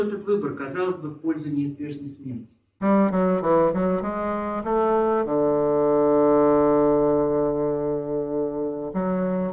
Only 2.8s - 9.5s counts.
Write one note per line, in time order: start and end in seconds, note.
2.81 3.11 G3
3.11 3.41 F#3
3.41 3.72 E3
3.73 4.02 F#3
4.02 4.63 G#3
4.64 5.25 A3
5.25 8.92 D3
8.93 9.52 F#3